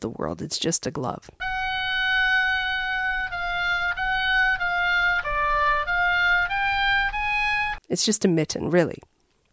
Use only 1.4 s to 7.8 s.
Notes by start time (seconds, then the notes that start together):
1.40 F#5
3.31 F5
3.96 F#5
4.59 F5
5.23 D5
5.86 F5
6.49 G5
7.12 G#5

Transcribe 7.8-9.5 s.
It's just a mitten, really.